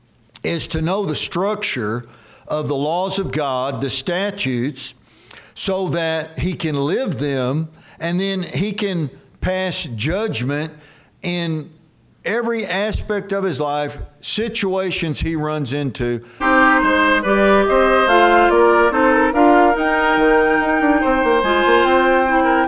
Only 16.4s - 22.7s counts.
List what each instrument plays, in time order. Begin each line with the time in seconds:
16.40 bassoon C4, clarinet D#4, oboe G4, flute C5
16.82 bassoon G#3, oboe C5
17.22 bassoon G3, clarinet G4, oboe B4, flute D5
17.66 bassoon C4, oboe C5, flute D#5
18.06 bassoon A3, clarinet F4, flute F5
18.49 bassoon A#3, oboe A#4, flute D5
18.90 bassoon C4, clarinet D#4, oboe A4, flute C5
19.13 flute A#4
19.33 bassoon D4, clarinet F4, oboe A#4, flute F5
19.72 clarinet D#4, bassoon D#4, flute G5
20.16 bassoon D#3
20.59 bassoon D#4
20.80 bassoon D4
21.00 bassoon C4, oboe C5
21.23 bassoon A#3
21.42 bassoon G#3, clarinet F4, flute G#5
21.66 bassoon A#3
21.84 bassoon C4, flute G5
22.27 clarinet E4
22.44 oboe A#4